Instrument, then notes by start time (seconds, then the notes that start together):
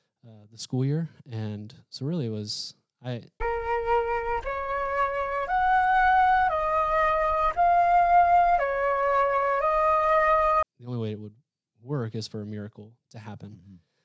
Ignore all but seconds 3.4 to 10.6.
flute
3.40 A#4
4.44 C#5
5.47 F#5
6.49 D#5
7.55 F5
8.58 C#5
9.60 D#5